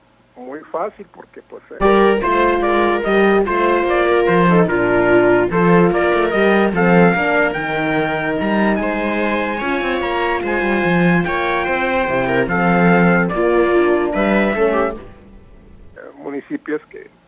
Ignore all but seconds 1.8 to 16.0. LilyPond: <<
  \new Staff \with { instrumentName = "trumpet" } { \time 4/4 \tempo 4 = 146 d''4 c''4 d''4 dis''4 | c''4 d''4 c''4 ais'4~ | ais'4 c''4 d''4 dis''4 | f''2 g''2 |
ais''4 gis''2. | ais''4 gis''2 g''4~ | g''2 f''2 | d''2 e''2 | }
  \new Staff \with { instrumentName = "viola" } { \time 4/4 ais'4 c''4 ais'2 | c''4. ais'4 a'8 f'4~ | f'4 a'4 ais'2 | a'4 ais'2.~ |
ais'4 c''2 cis''4~ | cis''4 c''2 cis''4 | c''4. ais'8 a'2 | f'2 b'4 a'8 g'8 | }
  \new Staff \with { instrumentName = "horn" } { \time 4/4 g'4 f'2 g'4 | f'2~ f'8 dis'8 d'4~ | d'4 f'2 g'4 | c'4 d'4 dis'2~ |
dis'2. f'4~ | f'1~ | f'4 e'4 c'2 | ais4 d'2 cis'4 | }
  \new Staff \with { instrumentName = "cello" } { \time 4/4 g4 a4 gis4 g4 | a4 ais4 f4 ais,4~ | ais,4 f4 ais8 a8 g4 | f4 ais4 dis2 |
g4 gis2 cis'8 c'8 | ais4 gis8 g8 f4 ais4 | c'4 c4 f2 | ais2 g4 a4 | }
>>